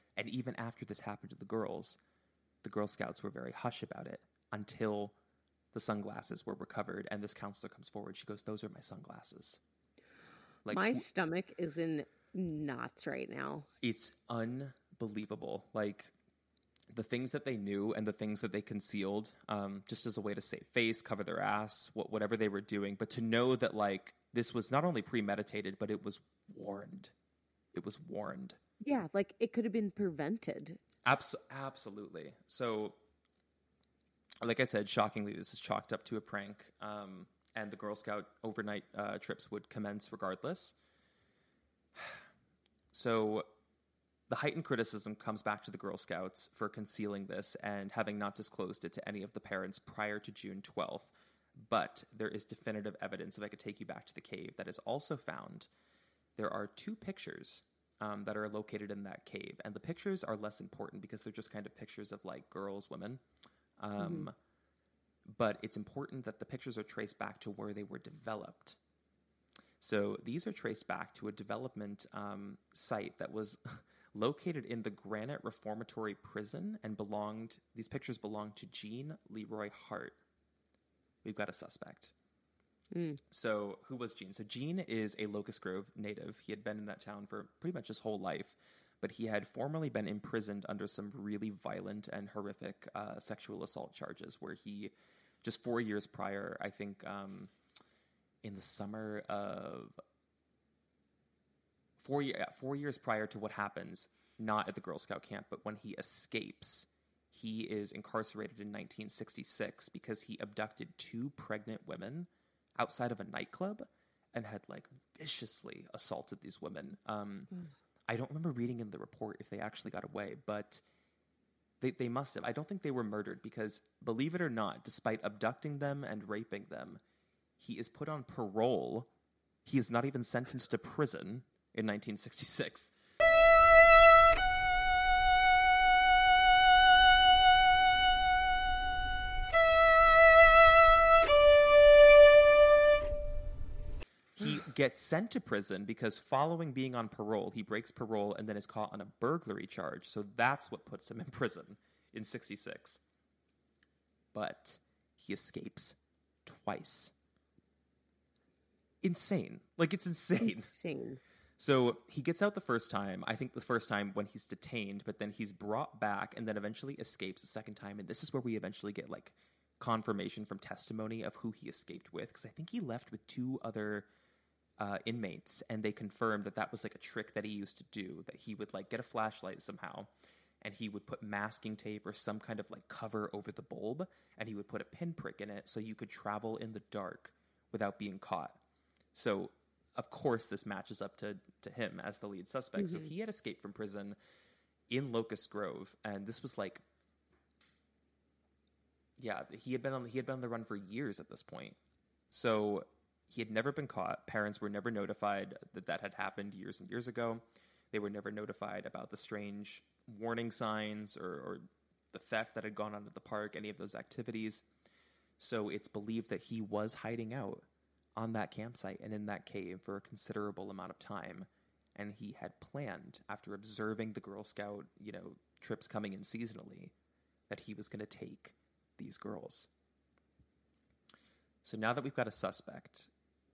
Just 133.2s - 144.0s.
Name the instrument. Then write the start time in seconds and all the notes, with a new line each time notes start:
violin
133.20 E5
134.36 F#5
139.52 E5
141.28 D5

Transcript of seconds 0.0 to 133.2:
And even after this happened to the girls, the Girl Scouts were very hush about it until the sunglasses were recovered and this counselor comes forward. She goes those are my sunglasses. Like my stomach is in knots right now. It's unbelievable. Like the things that they knew and the things that they concealed um, just as a way to save face cover their ass whatever they were doing. But to know that like this was not only premeditated but it was warned. It was warned. Yeah like it could have been prevented. Abs- absolutely. So like I said, shockingly, this is chalked up to a prank, um, and the Girl Scout overnight uh, trips would commence regardless. So, the heightened criticism comes back to the Girl Scouts for concealing this and having not disclosed it to any of the parents prior to June 12th. But there is definitive evidence, if I could take you back to the cave, that is also found. There are two pictures um, that are located in that cave, and the pictures are less important because they're just kind of pictures of like girls, women. Um, mm-hmm. but it's important that the pictures are traced back to where they were developed. So these are traced back to a development um, site that was located in the Granite Reformatory Prison and belonged, these pictures belonged to Gene Leroy Hart. We've got a suspect. So, who was Gene? So, Gene is a Locust Grove native. He had been in that town for pretty much his whole life, but he had formerly been imprisoned under some really violent and horrific uh, sexual assault charges, where he, just four years prior, I think um, in the summer of four, four years prior to what happens, not at the Girl Scout camp, but when he escapes, he is incarcerated in 1966 because he abducted two pregnant women outside of a nightclub and had like viciously assaulted these women. Um, I don't remember reading in the report if they actually got away, but they, they must have. I don't think they were murdered because, believe it or not, despite abducting them and raping them, he is put on parole. He is not even sentenced to prison in 1966.